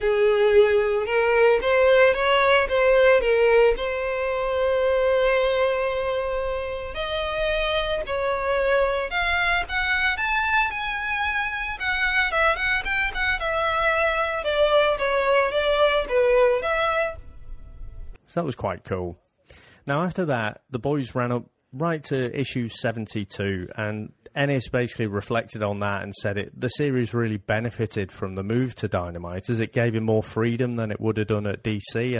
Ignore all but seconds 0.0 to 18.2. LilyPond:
\new Staff \with { instrumentName = "violin" } { \time 4/4 \tempo 4 = 112 gis'2 ais'4 c''4 | cis''4 c''4 ais'4 c''4~ | c''1~ | c''4 dis''2 cis''4~ |
cis''4 f''4 fis''4 a''4 | gis''2 fis''4 e''8 fis''8 | g''8 fis''8 e''2 d''4 | cis''4 d''4 b'4 e''4 | }